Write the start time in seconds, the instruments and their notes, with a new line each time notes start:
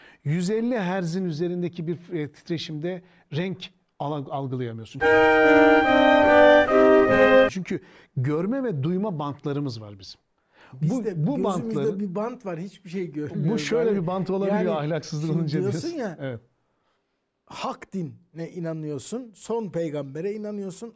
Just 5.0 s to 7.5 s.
5.00 double bass D#4, horn D#4, clarinet A#4, trumpet G5
5.43 double bass D4
5.83 double bass C4, horn D4, clarinet D#5
6.26 double bass B3, clarinet D5
6.66 double bass C4, horn D#4, clarinet G4, trumpet D#5
7.07 double bass G#3, horn C4, clarinet C5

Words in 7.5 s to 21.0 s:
Çünkü görme ve duyma bantlarımız var bizim. Bizde bu, bu bantları bir bant var. Hiçbir şey görmüyoruz. bu şöyle Yani- bir bant olabiliyor yani ahlaksızlık olunca diyorsun diyorsun. ya Evet. hak dinine inanıyorsun. Son peygambere inanıyorsun.